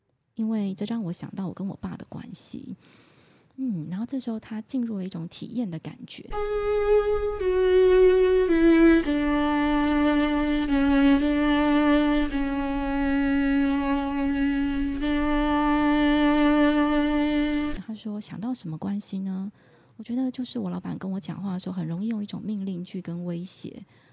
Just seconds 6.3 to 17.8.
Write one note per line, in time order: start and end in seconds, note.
6.32 7.40 G#4
7.40 8.48 F#4
8.48 9.03 E4
9.05 10.68 D4
10.68 11.20 C#4
11.20 12.29 D4
12.30 15.00 C#4
15.00 17.73 D4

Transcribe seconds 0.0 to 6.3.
因为这让我想到我跟我爸的关系。嗯，然后这时候他进入了一种体验的感觉。